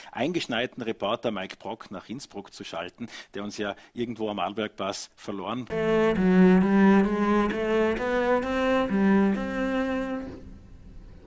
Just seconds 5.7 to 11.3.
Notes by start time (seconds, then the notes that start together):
5.70 A3
6.16 F#3
6.62 G3
7.04 G#3
7.51 A3
7.97 B3
8.42 C4
8.89 G3
9.35 C4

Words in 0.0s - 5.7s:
eingeschneiten Reporter Mike Brock nach Innsbruck zu schalten, der uns ja irgendwo am Arlbergpass verloren